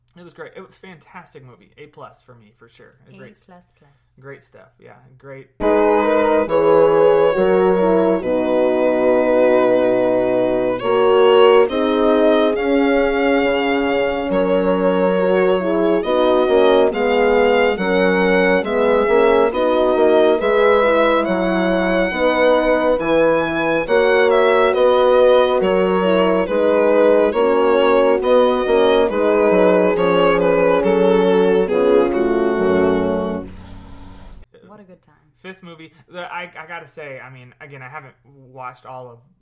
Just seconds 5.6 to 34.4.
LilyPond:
<<
  \new Staff \with { instrumentName = "violin" } { \time 4/4 \tempo 4 = 69 b'4 cis''2 b'4~ | b'2 cis''4 dis''4 | f''2 cis''2 | dis''4 f''4 fis''4 e''4 |
dis''4 e''4 fis''2 | gis''4 fis''8 e''8 dis''4 cis''4 | b'4 cis''4 dis''4 b'4 | cis''8 b'8 a'4 gis'8 fis'4. | }
  \new Staff \with { instrumentName = "horn" } { \time 4/4 gis'8 ais'8 b'4 ais'4 fis'4~ | fis'2 ais'4 gis'4~ | gis'2 ais'4. gis'8 | fis'4 gis'4 ais'4 gis'4 |
fis'4 b'4 cis''4 b'4~ | b'4 cis''4 b'4 ais'4 | gis'4 fis'2 gis'4~ | gis'4. fis'8 f'4 cis'4 | }
  \new Staff \with { instrumentName = "horn" } { \time 4/4 dis'4 gis'4 fis'8 e'8 dis'4~ | dis'2 fis'4 dis'4 | cis'2. fis'8 e'8 | dis'8 cis'8 b4 cis'4 b8 cis'8 |
dis'4 gis'8 e'4. dis'4 | e'4 fis'2~ fis'8 e'8 | dis'4 cis'4 b8 cis'8 dis'4 | cis'2 b8 a4. | }
  \new Staff \with { instrumentName = "bassoon" } { \time 4/4 gis4 e4 fis4 b,4~ | b,2 ais4 c'4 | cis'4 cis4 fis2 | b8 ais8 gis4 fis4 gis8 ais8 |
b8 ais8 gis4 fis4 b4 | e4 ais4 b4 fis4 | gis4 ais4 b8 ais8 gis8 fis8 | f4 fis4 cis4 fis,4 | }
>>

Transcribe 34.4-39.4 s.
uh, What a good time. fifth movie the, I, I gotta say i mean again i haven't watched all of